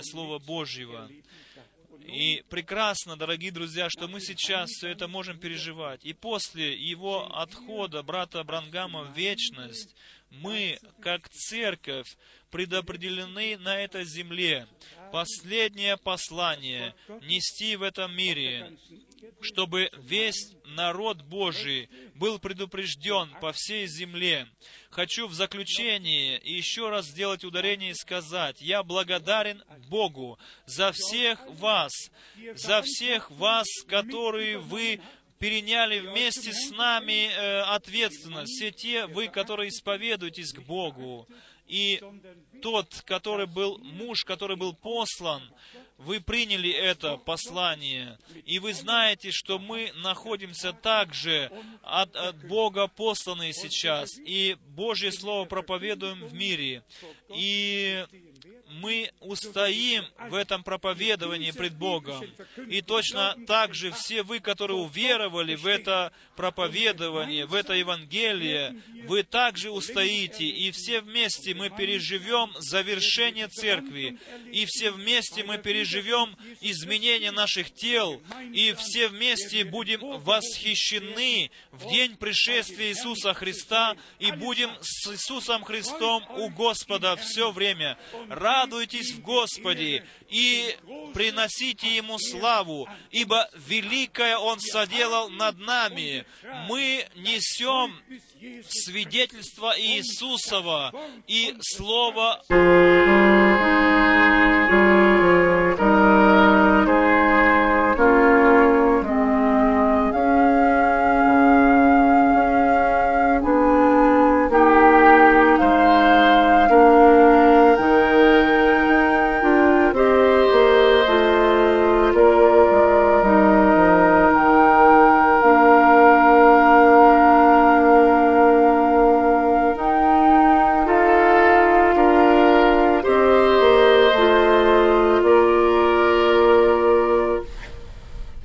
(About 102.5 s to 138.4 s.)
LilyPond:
<<
  \new Staff \with { instrumentName = "flute" } { \time 4/4 \tempo 4 = 55 c''2 cis''4 dis''4 | c''4 cis''4 dis''4 f''4~ | f''2 gis''4 g''4 | f''2 g''2 |
dis''2 d''4 dis''4 | g''4 f''2.~ | f''4 g''4 f''2 | dis''2 d''2 | }
  \new Staff \with { instrumentName = "oboe" } { \time 4/4 gis'2. ais'4 | gis'4 f'4 gis'2~ | gis'2. g'4 | c''4 ais'2. |
c''2 ais'2~ | ais'1~ | ais'2 a'4 ais'4 | c''2 ais'2 | }
  \new Staff \with { instrumentName = "clarinet" } { \time 4/4 f'4 dis'4 f'4 dis'4~ | dis'4 cis'4 c'4 cis'4~ | cis'2 d'4 dis'4~ | dis'4 d'4 dis'4. f'8 |
g'4 f'2 dis'4~ | dis'4 d'2.~ | d'4 dis'4 f'2 | g'4 f'2. | }
  \new Staff \with { instrumentName = "bassoon" } { \time 4/4 f8 g8 gis4 g8 f8 g4 | gis4 ais4 gis4 cis'4 | cis4 cis'4 b4 ais4 | gis4 ais4 dis4 dis'8 d'8 |
c'8 ais8 a4 ais8 gis8 g8 f8 | dis4 ais2.~ | ais4 dis'2 d'4 | c'8 ais8 a4 ais2 | }
>>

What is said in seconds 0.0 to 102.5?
Слова Божьего. И прекрасно, дорогие друзья, что мы сейчас все это можем переживать. И после его отхода брата Брангама в вечность, мы, как церковь, предопределены на этой земле последнее послание нести в этом мире, чтобы весь народ Божий был предупрежден по всей земле. Хочу в заключении еще раз сделать ударение и сказать, я благодарен Богу за всех вас, за всех вас, которые вы переняли вместе с нами э, ответственность. Все те вы, которые исповедуетесь к Богу. И тот, который был муж, который был послан, вы приняли это послание, и вы знаете, что мы находимся также от, от Бога посланные сейчас, и Божье Слово проповедуем в мире. И мы устоим в этом проповедовании пред Богом. И точно так же все вы, которые уверовали в это проповедование, в это Евангелие, вы также устоите, и все вместе мы переживем завершение церкви, и все вместе мы переживем изменение наших тел, и все вместе будем восхищены в день пришествия Иисуса Христа, и будем с Иисусом Христом у Господа все время. Радуйтесь в Господе и приносите Ему славу, ибо великое Он соделал над нами. Мы несем свидетельство Иисусова и Слово